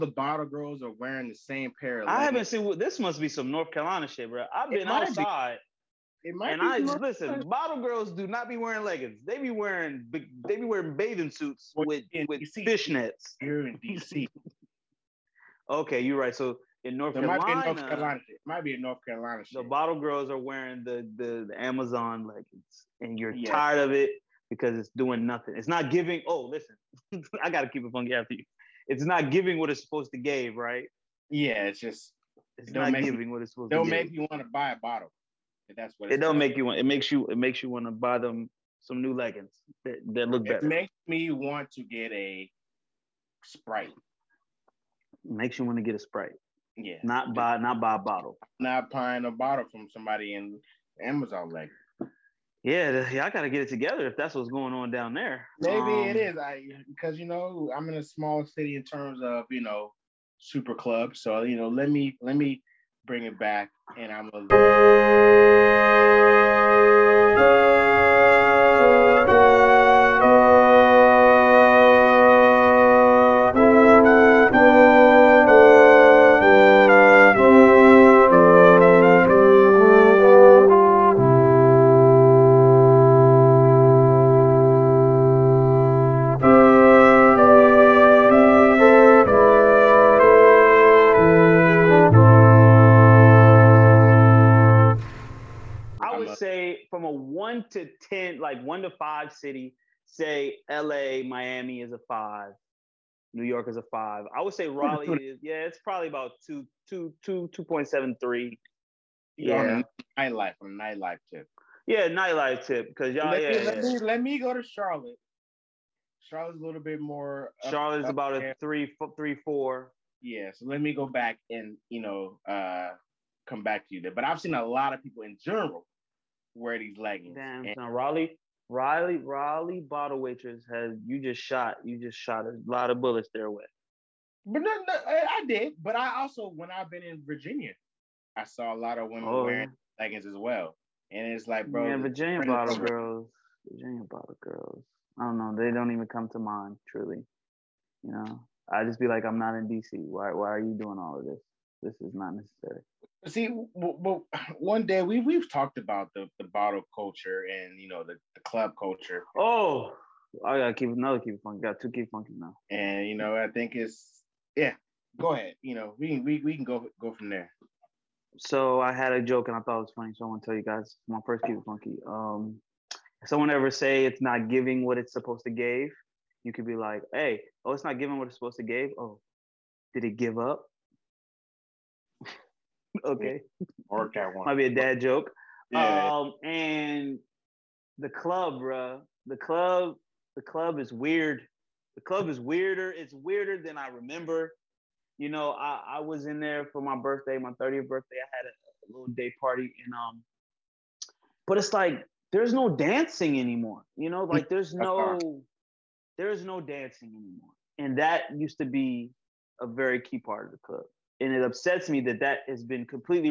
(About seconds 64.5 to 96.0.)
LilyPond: <<
  \new Staff \with { instrumentName = "trumpet" } { \time 4/4 \tempo 4 = 63 dis''2. f''4~ | f''4 fis''4 dis''2~ | dis''4. e''8 fis''8 g''4 fis''8~ | fis''8 g''8 f''8 e''4 d''8 e''16 f''16 d''8~ |
d''4 c''2.~ | c''2. e''4 | d''4 e''4 d''4 c''4 | b'4 a'2. | }
  \new Staff \with { instrumentName = "horn" } { \time 4/4 c''2. cis''4~ | cis''2 b'2~ | b'4. a'4 b'4 c''8~ | c''8 b'4 g'4 a'4 g'8~ |
g'1~ | g'2. c''4 | d''4. c''8 b'4. a'8~ | a'8 gis'8 e'2. | }
  \new Staff \with { instrumentName = "trombone" } { \time 4/4 gis'1~ | gis'4 fis'2.~ | fis'4. e'4 d'4.~ | d'4. c'2~ c'8 |
a8 b8 f'8 e'2~ e'8~ | e'2. g'4~ | g'4. a'8 e'2~ | e'8. d'16 c'2. | }
  \new Staff \with { instrumentName = "tuba" } { \time 4/4 gis2. cis'4~ | cis'8 b8 ais4 b2~ | b4. c'4 b4 a8~ | a8 g4 c'4 f4 g8~ |
g4. c2~ c8~ | c2. c'4 | b4 c'4 gis4 a4 | e4 a,2. | }
>>